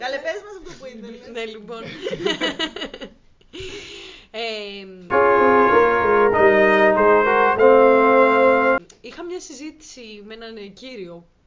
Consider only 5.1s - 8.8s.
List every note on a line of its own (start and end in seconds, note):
5.10 5.38 C#4
5.10 6.31 F4
5.10 5.72 G#4
5.10 6.32 C#5
5.38 5.69 C4
5.71 6.02 A#3
5.71 6.95 A#4
6.02 6.33 G#3
6.32 6.96 G3
6.32 7.25 D#4
6.32 6.94 D#5
6.95 7.55 G#3
6.95 7.23 G#4
6.95 7.57 C5
7.23 7.56 F#4
7.23 7.54 A#4
7.55 8.78 A3
7.55 8.78 C4
7.55 8.78 C5
7.55 8.78 F5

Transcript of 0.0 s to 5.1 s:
Καλέ, πες μας αυτό που ήθελες. Ναι, λοιπόν. ε,